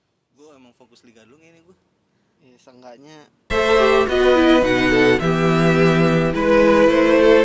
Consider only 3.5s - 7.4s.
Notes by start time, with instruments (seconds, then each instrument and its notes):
3.50 cello A3, viola A4, violin C5 E5
3.79 viola G4
4.07 cello B3, viola F#4, violin B4 D#5
4.35 viola E4
4.61 cello B2, viola D#4, violin F#5
4.90 violin A4
5.19 cello E3, viola B3, violin G4 E5
6.33 cello G#3, viola E4, violin B4
6.87 cello A3, violin C5
7.21 violin A4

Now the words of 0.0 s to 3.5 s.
Gue emang fokus liga dulu ini gue. ya seenggaknya